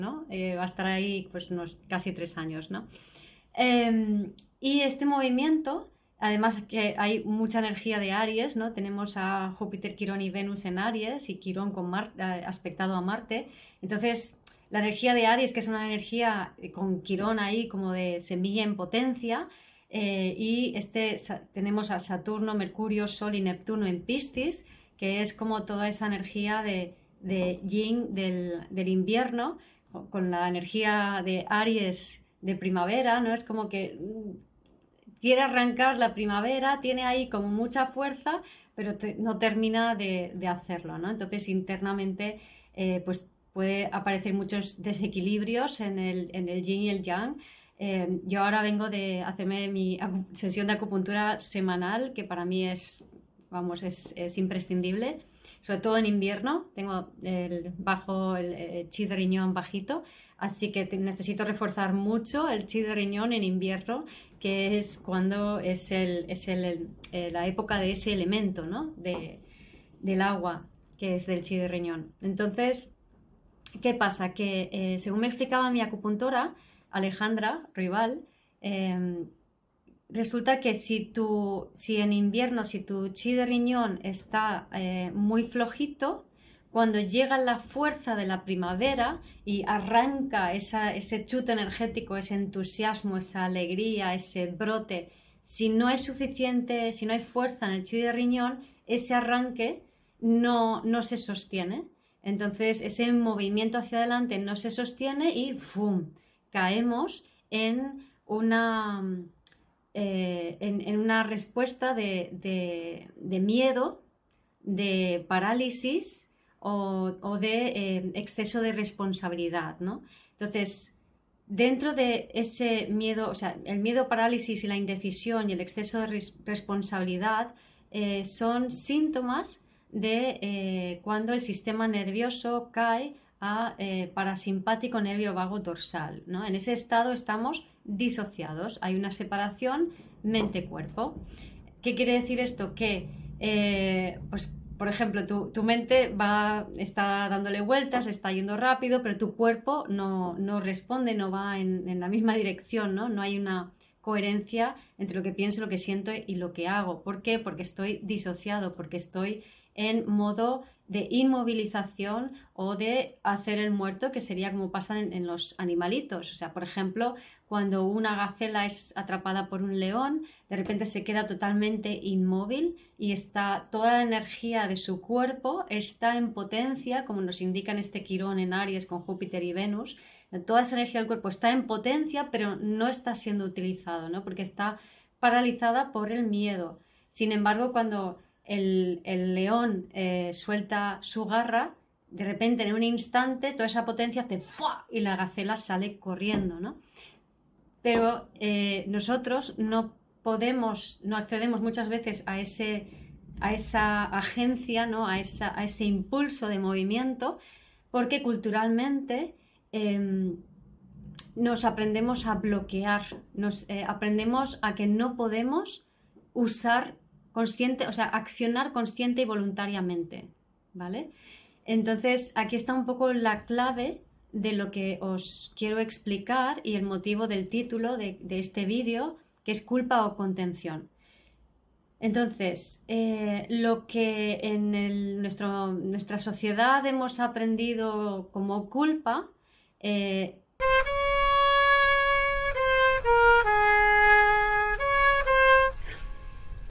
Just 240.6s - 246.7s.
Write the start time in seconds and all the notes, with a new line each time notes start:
240.60 C5
240.85 C#5
242.54 C5
243.04 A#4
243.44 G#4
244.79 C#5
245.25 C5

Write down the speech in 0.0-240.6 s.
¿no? Eh, va a estar ahí pues unos casi tres años, ¿no? Em, y este movimiento, además que hay mucha energía de Aries, ¿no? Tenemos a Júpiter, Quirón y Venus en Aries y Quirón con eh, aspectado a Marte. Entonces, la energía de Aries, que es una energía con Quirón ahí como de semilla en potencia, y este, tenemos a Saturno, Mercurio, Sol y Neptuno en Piscis, que es como toda esa energía de, de yin del, invierno, con la energía de Aries de primavera, ¿no? Es como que mm, quiere arrancar la primavera, tiene ahí como mucha fuerza, pero no termina de, hacerlo, ¿no? Entonces internamente eh, pues puede aparecer muchos desequilibrios en el, en el yin y el yang. Eh, yo ahora vengo de hacerme mi sesión de acupuntura semanal, que para mí es vamos, es, imprescindible, sobre todo en invierno, tengo el bajo, el, chi de riñón bajito, así que necesito reforzar mucho el chi de riñón en invierno, que es cuando es, el, es el, eh, la época de ese elemento, ¿no? De, del agua, que es del chi de riñón. Entonces, ¿qué pasa? Que eh, según me explicaba mi acupuntora, Alejandra Rival, eh, resulta que si, tu, si en invierno, si tu chi de riñón está eh, muy flojito, cuando llega la fuerza de la primavera y arranca ese chute energético, ese entusiasmo, esa alegría, ese brote, si no es suficiente, si no hay fuerza en el chi de riñón, ese arranque no, no se sostiene. Entonces ese movimiento hacia adelante no se sostiene y ¡fum! caemos en una eh, en, una respuesta de, miedo, de parálisis o, de eh, exceso de responsabilidad, ¿no? Entonces, dentro de ese miedo, o sea, el miedo, parálisis y la indecisión y el exceso de responsabilidad eh, son síntomas de cuando el sistema nervioso cae a parasimpático nervio vago dorsal. ¿no? En ese estado estamos disociados. Hay una separación mente-cuerpo. ¿Qué quiere decir esto? Que, eh, pues, por ejemplo, tu, mente va, está dándole vueltas, está yendo rápido, pero tu cuerpo no, responde, no va en, la misma dirección, ¿no? No hay una coherencia entre lo que pienso, lo que siento y lo que hago. ¿Por qué? Porque estoy disociado, porque estoy en modo de inmovilización o de hacer el muerto, que sería como pasa en, los animalitos. O sea, por ejemplo, cuando una gacela es atrapada por un león, de repente se queda totalmente inmóvil y está toda la energía de su cuerpo está en potencia, como nos indican este Quirón en Aries con Júpiter y Venus. Toda esa energía del cuerpo está en potencia, pero no está siendo utilizado, ¿no? Porque está paralizada por el miedo. Sin embargo, cuando el, león eh, suelta su garra, de repente en un instante toda esa potencia hace ¡fua! y la gacela sale corriendo, ¿no? Pero eh, nosotros no podemos, no accedemos muchas veces a, ese, a esa agencia, ¿no? a, esa, a ese impulso de movimiento, porque culturalmente em, nos aprendemos a bloquear, nos eh, aprendemos a que no podemos usar consciente, o sea, accionar consciente y voluntariamente, ¿vale? Entonces, aquí está un poco la clave de lo que os quiero explicar y el motivo del título de, este vídeo, que es culpa o contención. Entonces, eh, lo que en nuestra sociedad hemos aprendido como culpa eh,